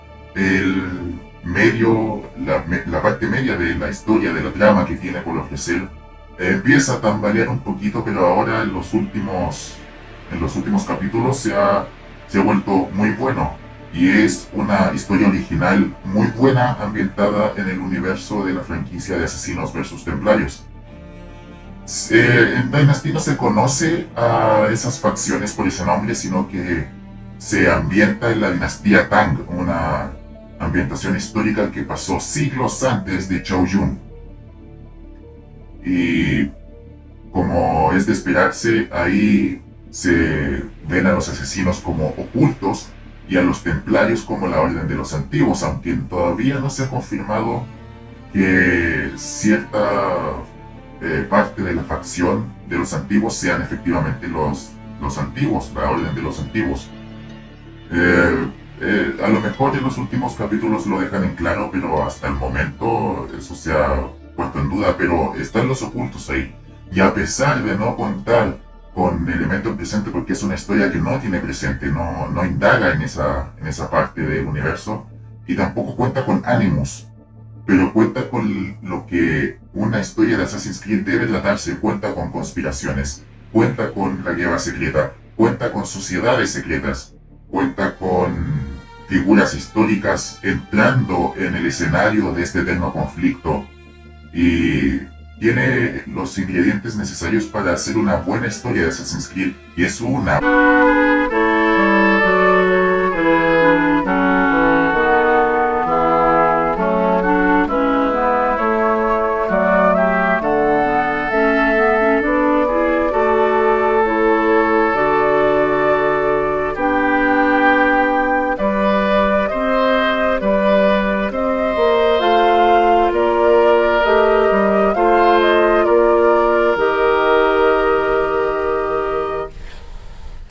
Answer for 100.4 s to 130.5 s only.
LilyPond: <<
  \new Staff \with { instrumentName = "flute" } { \time 4/4 \tempo 4 = 66 b'4 cis''4 d''8 cis''8 b'4 | a'2 gis'4 a'4 | b'4 cis''4 d''8 e''8 fis''4 | e''4 d''2 cis''4 |
d''2 g''2 | d''4 dis''4 d''4 dis''4 | f''4 d''4 dis''4 f''8 dis''8 | d''4 dis''2. | }
  \new Staff \with { instrumentName = "oboe" } { \time 4/4 fis'8 gis'8 a'2 gis'4 | fis'2 e'4 cis'8 fis'8 | e'2 fis'8 g'8 a'4~ | a'4. gis'8 a'2~ |
a'2 g'2 | b'4 c''4 b'4 c''4~ | c''4 ais'2 c''4 | ais'1 | }
  \new Staff \with { instrumentName = "clarinet" } { \time 4/4 d'4 e'4 fis'4 e'8 d'8 | cis'4 b2 a8 d'8 | cis'8 b8 a2~ a8 b8 | cis'8 b16 cis'16 d'8 e'8 fis'4 e'4 |
fis'2 d'2 | g'1 | f'2 g'4 f'4~ | f'4 g'2. | }
  \new Staff \with { instrumentName = "bassoon" } { \time 4/4 b4 a8 g8 fis4 e4 | fis8 e8 dis4 e4 fis4 | gis4 a4 fis4 d4 | a4 b4 a2 |
d2 b2 | g4 c'4 g4 c'8 ais8 | a4 ais4 a8 g8 a4 | ais4 dis2. | }
>>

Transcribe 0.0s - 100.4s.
el medio, la, parte media de la historia, de la trama que tiene por ofrecer, empieza a tambalear un poquito, pero ahora en los últimos, en los últimos capítulos se ha, se ha vuelto muy bueno. Y es una historia original muy buena ambientada en el universo de la franquicia de Asesinos vs. Templarios. En Dynasty no se conoce a esas facciones por ese nombre, sino que se ambienta en la dinastía Tang, una ambientación histórica que pasó siglos antes de Chao Yun. Y como es de esperarse, ahí se ven a los asesinos como ocultos y a los templarios como la orden de los antiguos, aunque todavía no se ha confirmado que cierta parte de la facción de los antiguos sean efectivamente los, los antiguos, la orden de los antiguos. Eh, eh, a lo mejor en los últimos capítulos lo dejan en claro, pero hasta el momento eso se ha puesto en duda, pero están los ocultos ahí. Y a pesar de no contar con elemento presente, porque es una historia que no tiene presente, no, no indaga en esa, en esa parte del universo, y tampoco cuenta con ánimos, pero cuenta con lo que una historia de Assassin's Creed debe tratarse, cuenta con conspiraciones, cuenta con la guerra secreta, cuenta con sociedades secretas, cuenta con figuras históricas entrando en el escenario de este eterno conflicto y tiene los ingredientes necesarios para hacer una buena historia de Assassin's Creed y es una